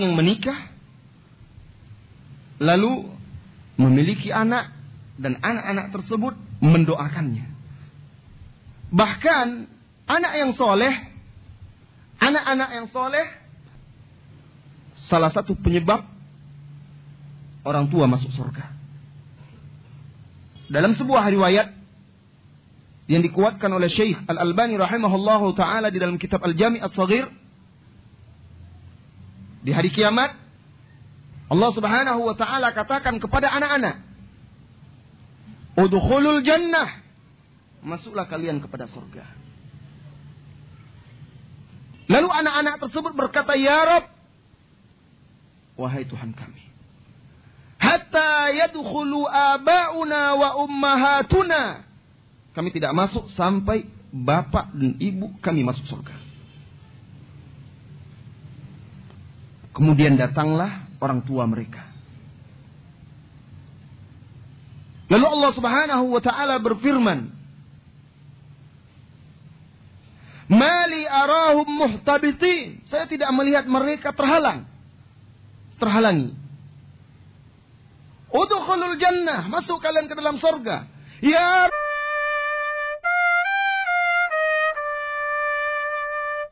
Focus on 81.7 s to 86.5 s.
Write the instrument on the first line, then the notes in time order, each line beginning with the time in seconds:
trumpet
81.70 D5
83.03 F5
83.44 G5
83.85 F5
84.30 D#5
84.75 D5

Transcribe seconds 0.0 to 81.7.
yang menikah lalu memiliki anak dan anak-anak tersebut mendoakannya bahkan anak yang soleh anak-anak yang soleh salah satu penyebab orang tua masuk surga. Dalam sebuah riwayat yang dikuatkan oleh Syekh Al-Albani rahimahullahu taala di dalam kitab Al-Jami' As-Saghir di hari kiamat Allah Subhanahu wa taala katakan kepada anak-anak Udkhulul jannah masuklah kalian kepada surga Lalu anak-anak tersebut berkata ya Rabb wahai Tuhan kami. Hatta yadkhulu aba'una wa ummahatuna. Kami tidak masuk sampai bapak dan ibu kami masuk surga. Kemudian datanglah orang tua mereka. Lalu Allah Subhanahu wa taala berfirman, "Mali arahum muhtabitin." Saya tidak melihat mereka terhalang terhalangi. Udkhulul jannah, masuk kalian ke dalam sorga. Ya